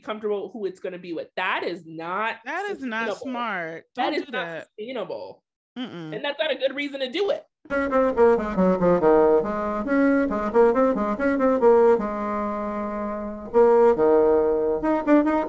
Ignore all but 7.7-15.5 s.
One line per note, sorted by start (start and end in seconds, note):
7.70 7.90 C#4
7.90 8.12 C4
8.16 8.37 A#3
8.37 8.56 G#3
8.56 8.77 F#3
8.79 8.99 F3
8.99 9.42 D#3
9.42 9.84 G#3
9.84 10.28 C#4
10.29 10.51 G#3
10.53 10.73 A#3
10.73 10.94 C4
10.94 11.16 G#3
11.17 11.38 C#4
11.38 11.60 C4
11.60 11.98 A#3
11.98 13.49 G#3
13.53 13.95 A#3
13.95 14.81 D#3
14.81 15.03 D#4
15.06 15.24 D4
15.24 15.46 D#4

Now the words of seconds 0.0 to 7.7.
comfortable who it's gonna be with. That is not that is not smart. That Don't is do not that. sustainable. Mm-mm. And that's not a good reason to do it.